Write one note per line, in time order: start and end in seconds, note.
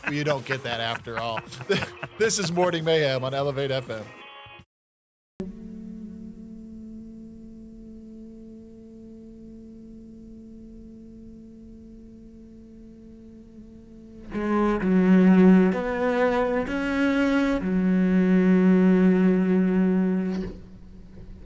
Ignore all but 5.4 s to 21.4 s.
5.40 14.31 A3
14.33 14.80 G#3
14.80 15.72 F#3
15.72 16.66 B3
16.67 17.61 C#4
17.61 20.42 F#3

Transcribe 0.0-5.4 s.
Well, you don't get that after all. this is Morning Mayhem on Elevate FM.